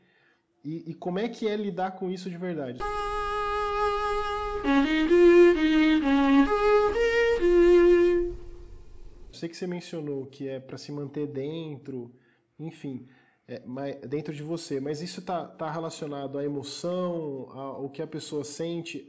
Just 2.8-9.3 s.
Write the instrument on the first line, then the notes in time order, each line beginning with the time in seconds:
viola
2.80 G#4
4.64 C#4
4.84 D#4
5.08 F4
5.55 D#4
6.01 C#4
6.46 G#4
6.94 A#4
7.39 F4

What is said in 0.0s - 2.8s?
E, e, como é que é lidar com isso de verdade?